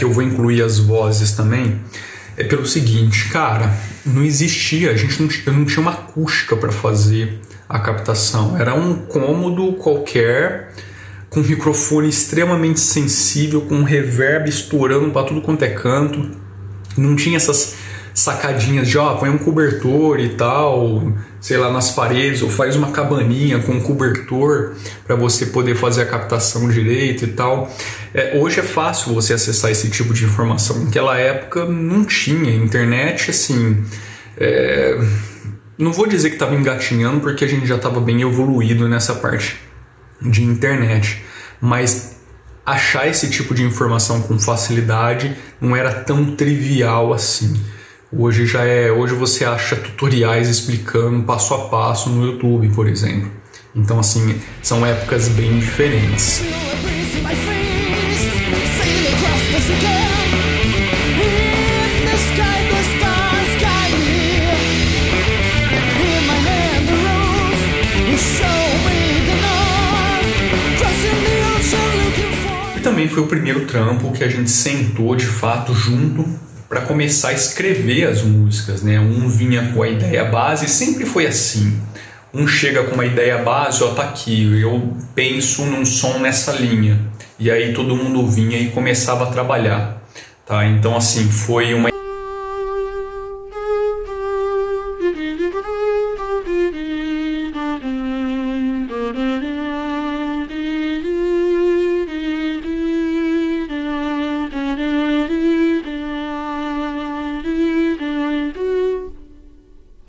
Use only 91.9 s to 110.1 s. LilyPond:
\new Staff \with { instrumentName = "viola" } { \time 4/4 \tempo 4 = 112 g'2. gis'4 | g'4.~ g'16 f'16 dis'8 f'16 g'16 gis'4 | g'8 f'8 dis'4. d'8 c'4~ | c'4 ais8 c'8 d'2 |
dis'4 f'2 dis'4 | e'2 d'4. cis'8 | d'4 e'4 d'2~ | d'4 e'4 d'4 fis'4 | }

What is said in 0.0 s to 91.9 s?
eu vou incluir as vozes também, é pelo seguinte, cara, não existia, a gente não, não tinha uma acústica para fazer a captação. Era um cômodo qualquer com um microfone extremamente sensível, com um reverb estourando para tudo quanto é canto. Não tinha essas sacadinhas de, ó, põe um cobertor e tal, sei lá, nas paredes, ou faz uma cabaninha com um cobertor para você poder fazer a captação direito e tal. É, hoje é fácil você acessar esse tipo de informação. Naquela época não tinha internet, assim. É, não vou dizer que estava engatinhando, porque a gente já estava bem evoluído nessa parte de internet, mas achar esse tipo de informação com facilidade não era tão trivial assim. Hoje já é, hoje você acha tutoriais explicando passo a passo no YouTube, por exemplo. Então assim, são épocas bem diferentes. Também foi o primeiro trampo que a gente sentou de fato junto para começar a escrever as músicas, né? Um vinha com a ideia base, sempre foi assim. Um chega com uma ideia base, ó, tá aqui, eu penso num som nessa linha. E aí todo mundo vinha e começava a trabalhar. Tá? Então, assim, foi uma